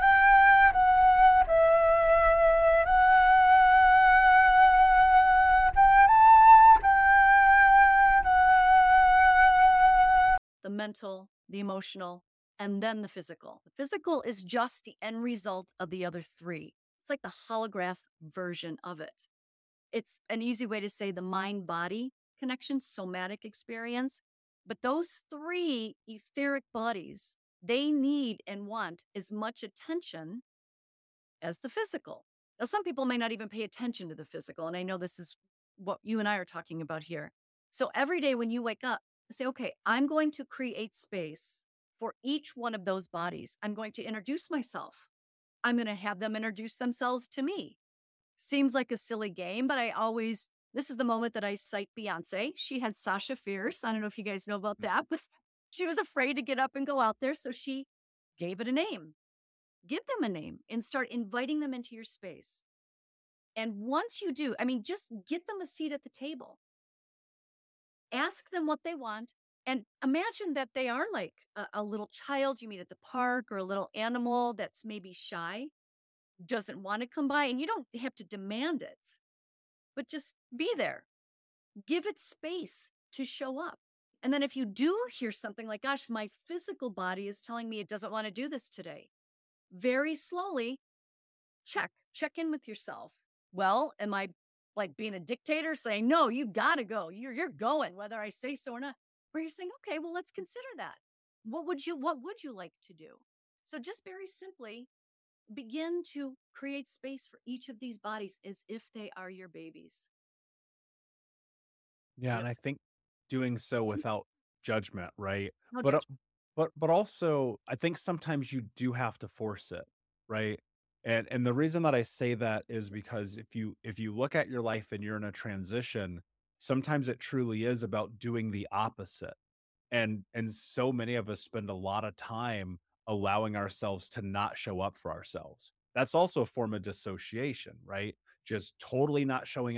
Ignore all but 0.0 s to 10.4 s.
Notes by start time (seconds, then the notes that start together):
0.00 G5
0.72 F#5
1.47 E5
2.85 F#5
5.75 G5
6.06 A5
6.82 G5
8.23 F#5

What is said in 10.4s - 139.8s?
the mental, the emotional, and then the physical. The physical is just the end result of the other three. It's like the holograph version of it. It's an easy way to say the mind body connection, somatic experience. But those three etheric bodies, they need and want as much attention as the physical. Now, some people may not even pay attention to the physical. And I know this is what you and I are talking about here. So every day when you wake up, say, okay, I'm going to create space for each one of those bodies. I'm going to introduce myself. I'm going to have them introduce themselves to me. Seems like a silly game, but I always, this is the moment that I cite Beyonce. She had Sasha Fierce. I don't know if you guys know about mm. that, but she was afraid to get up and go out there. So she gave it a name give them a name and start inviting them into your space. And once you do, I mean, just get them a seat at the table. Ask them what they want and imagine that they are like a, a, little child you meet at the park or a little animal that's maybe shy, doesn't want to come by, and you don't have to demand it, but just be there. Give it space to show up. And then if you do hear something like, gosh, my physical body is telling me it doesn't want to do this today, very slowly check, check in with yourself. Well, am I like being a dictator saying, no, you gotta go. You're you're going, whether I say so or not. Or you're saying, okay, well, let's consider that. What would you what would you like to do? So just very simply begin to create space for each of these bodies as if they are your babies. Yeah, and I think doing so mm-hmm. without judgment, right? No but uh, judgment but but also I think sometimes you do have to force it, right? And and the reason that I say that is because if you if you look at your life and you're in a transition, sometimes it truly is about doing the opposite. And and so many of us spend a lot of time allowing ourselves to not show up for ourselves. That's also a form of dissociation, right? Just totally not showing